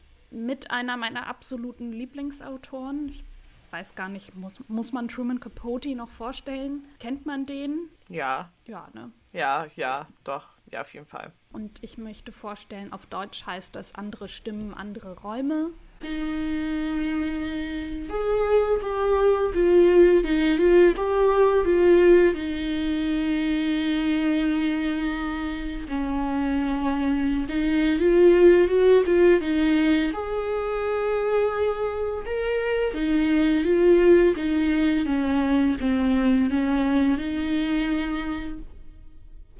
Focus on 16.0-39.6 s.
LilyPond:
\new Staff \with { instrumentName = "viola" } { \time 4/4 \tempo 4 = 85 dis'2. gis'4 | g'4 f'4 dis'8 f'8 g'4 | f'4 dis'2.~ | dis'2 cis'2~ |
cis'16 dis'8. f'4 fis'8 f'8 dis'4 | gis'2. ais'4 | dis'4 f'4 dis'4 cis'4 | c'4 cis'4 dis'2 | }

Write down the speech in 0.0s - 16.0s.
mit einer meiner absoluten Lieblingsautoren. Ich weiß gar nicht, muss, muss man Truman Capote noch vorstellen? Kennt man den? Ja. Ja, ne? Ja, ja, doch. Ja, auf jeden Fall. Und ich möchte vorstellen, auf Deutsch heißt das andere Stimmen, andere Räume.